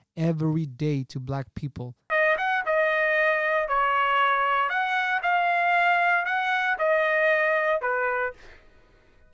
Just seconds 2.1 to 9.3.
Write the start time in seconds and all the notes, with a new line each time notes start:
2.10 D#5
2.38 F#5
2.65 D#5
3.68 C#5
4.69 F#5
5.22 F5
6.25 F#5
6.78 D#5
7.81 B4